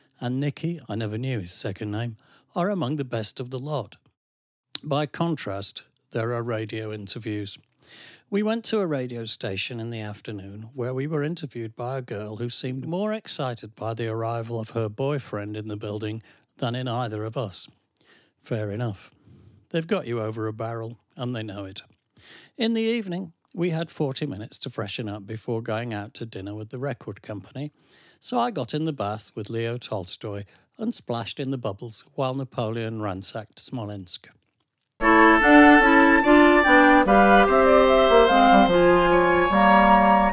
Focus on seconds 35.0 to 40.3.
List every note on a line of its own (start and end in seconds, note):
35.00 35.41 A3
35.00 35.40 E4
35.00 36.22 A4
35.00 35.39 C#5
35.40 35.81 D4
35.40 35.79 D4
35.40 35.81 F#5
35.79 36.20 C#4
35.79 36.23 E4
35.79 36.63 A5
36.22 36.65 D4
36.22 36.64 F4
36.22 37.05 D5
36.63 37.05 B3
36.63 37.05 D4
36.63 37.04 G5
37.05 37.46 G3
37.05 38.29 G4
37.05 37.46 B4
37.05 37.47 F5
37.46 38.09 C4
37.46 39.10 C5
37.46 37.65 E5
37.65 37.85 D5
37.88 38.27 E5
38.09 38.29 A#3
38.27 38.49 G#3
38.27 38.70 C4
38.27 38.68 F5
38.51 38.66 G3
38.66 39.48 F3
38.66 39.50 F4
38.72 39.53 G#5
39.11 40.33 C#5
39.50 40.32 G3
39.50 40.32 A#3
39.50 40.33 A#5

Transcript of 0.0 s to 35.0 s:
and Nicky, I never knew his second name, are among the best of the lot. By contrast, there are radio interviews. We went to a radio station in the afternoon where we were interviewed by a girl who seemed more excited by the arrival of her boyfriend in the building than in either of us. Fair enough. They've got you over a barrel, and they know it. In the evening, we had 40 minutes to freshen up before going out to dinner with the record company, so I got in the bath with Leo Tolstoy and splashed in the bubbles while Napoleon ransacked Smolensk.